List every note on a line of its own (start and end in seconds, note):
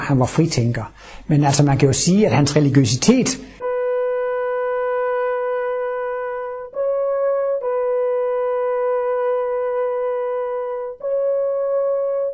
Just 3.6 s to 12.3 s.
3.60 6.71 B4
6.73 7.61 C#5
7.61 10.97 B4
11.00 12.34 C#5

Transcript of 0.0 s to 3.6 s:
Han var fritænker. Men altså, man kan jo sige, at hans religiøsitet